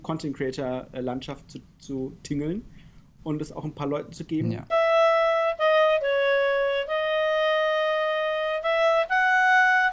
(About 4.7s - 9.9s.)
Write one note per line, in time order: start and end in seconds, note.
4.70 5.56 E5
5.58 6.01 D#5
6.01 6.87 C#5
6.87 8.62 D#5
8.62 9.06 E5
9.09 9.92 F#5